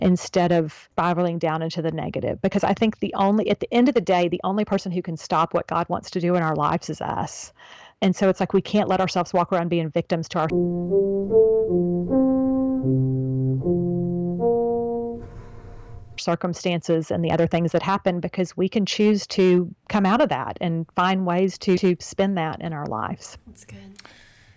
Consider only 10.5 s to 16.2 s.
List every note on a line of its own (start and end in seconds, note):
10.50 10.89 F3
10.89 11.28 G3
11.29 11.68 A3
11.68 12.07 F3
12.09 12.82 C4
12.82 13.60 C3
13.63 14.39 F3
14.39 15.16 A#3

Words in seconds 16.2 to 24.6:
circumstances and the other things that happen because we can choose to come out of that and find ways to, to spin that in our lives. That's good.